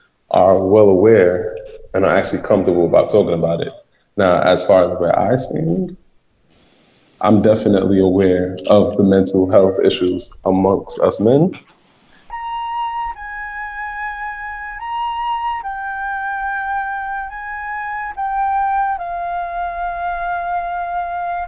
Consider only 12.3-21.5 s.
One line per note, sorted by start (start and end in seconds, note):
12.30 13.13 A#5
13.14 14.78 G#5
14.78 15.62 A#5
15.63 17.29 G5
17.29 18.12 G#5
18.16 18.97 G5
18.97 21.47 F5